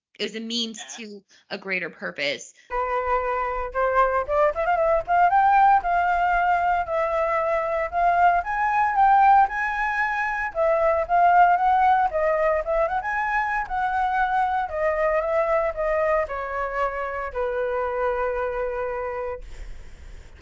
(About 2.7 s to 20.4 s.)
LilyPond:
\new Staff \with { instrumentName = "flute" } { \time 4/4 \tempo 4 = 115 b'2 c''4 d''8 e''16 f''16 | e''8 f''8 g''4 f''2 | e''2 f''4 gis''4 | g''4 gis''2 e''4 |
f''4 fis''4 dis''4 e''8 fis''16 gis''16~ | gis''4 fis''2 dis''4 | e''4 dis''4 cis''2 | b'1 | }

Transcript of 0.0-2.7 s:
It was a means Yeah. to a greater purpose